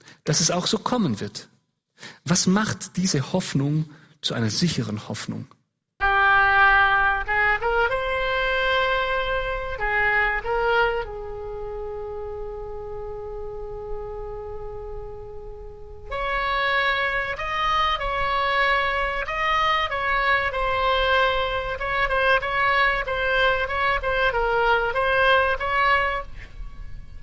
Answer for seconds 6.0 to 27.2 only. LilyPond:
\new Staff \with { instrumentName = "oboe" } { \time 4/4 \tempo 4 = 95 g'2 gis'8 ais'8 c''4~ | c''2 gis'4 ais'4 | gis'1~ | gis'1 |
cis''2 dis''4 cis''4~ | cis''4 dis''4 cis''4 c''4~ | c''4 cis''8 c''8 cis''4 c''4 | cis''8 c''8 ais'4 c''4 cis''4 | }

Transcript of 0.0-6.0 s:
dass es auch so kommen wird? Was macht diese Hoffnung zu einer sicheren Hoffnung?